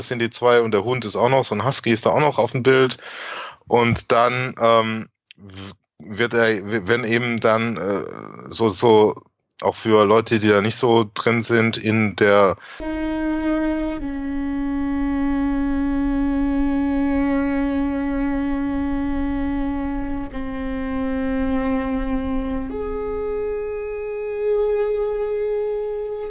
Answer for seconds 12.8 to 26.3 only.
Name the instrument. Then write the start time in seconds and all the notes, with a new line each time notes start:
viola
12.80 D#4
13.99 C#4
20.32 C4
22.70 G#4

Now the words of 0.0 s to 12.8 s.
sind die zwei und der Hund ist auch noch, so ein Husky ist da auch noch auf dem Bild. Und dann ähm, wird er, wenn eben dann äh, so, so auch für Leute, die da nicht so drin sind in der,